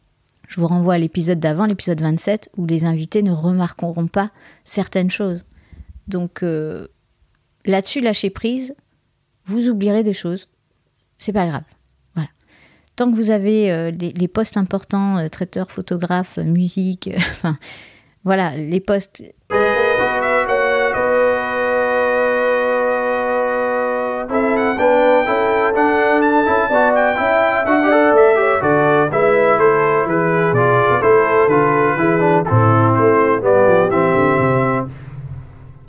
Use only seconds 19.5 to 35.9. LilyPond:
<<
  \new Staff \with { instrumentName = "trumpet" } { \time 4/4 \tempo 4 = 125 dis''4. e''8 fis''4 dis''4~ | dis''1~ | dis''2 e''8 fis''8 g''4~ | g''4 fis''4 a''4. g''8~ |
g''4 fis''4 e''4 d''4 | e''4 c''4 b'4 d''4 | c''4 b'2 a'4 | c''4 d''4 e''2 | }
  \new Staff \with { instrumentName = "horn" } { \time 4/4 b'2 cis''4 b'4~ | b'1~ | b'2 a'4 b'4 | a'2. d''4 |
e''4. d''4 cis''8 a'4 | b'4 a'4 gis'2 | a'2 gis'4 e'4~ | e'4 g'2. | }
  \new Staff \with { instrumentName = "trombone" } { \time 4/4 gis'4 fis'2.~ | fis'1~ | fis'2 e'4 d'4 | e'4 d'4. e'8 fis'4 |
e'4 fis'16 g'16 a'4 g'8 fis'4 | e'2. f'4 | e'4 f'4 e'8 d'8 c'4~ | c'4 b4 c'2 | }
  \new Staff \with { instrumentName = "tuba" } { \time 4/4 gis8 ais8 b4 ais4 b4~ | b1~ | b2 c'4 b4 | cis'4 d'4. cis'8 b4 |
cis'4 d'4 a4 d4 | gis4 a4 e4 b,8. b16 | a4 d4 e4 a,4 | a4 g8 f8 e8 d8 c4 | }
>>